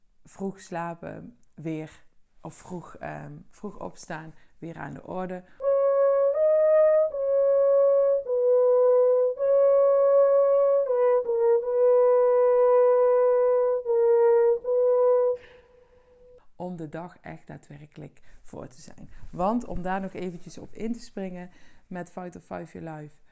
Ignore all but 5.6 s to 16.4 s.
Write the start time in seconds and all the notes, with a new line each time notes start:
5.60 C#5
6.33 D#5
7.10 C#5
8.25 B4
9.36 C#5
10.86 B4
11.25 A#4
11.62 B4
13.85 A#4
14.63 B4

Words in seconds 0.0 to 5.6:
vroeg slapen weer, of vroeg, ehm, vroeg opstaan weer aan de orde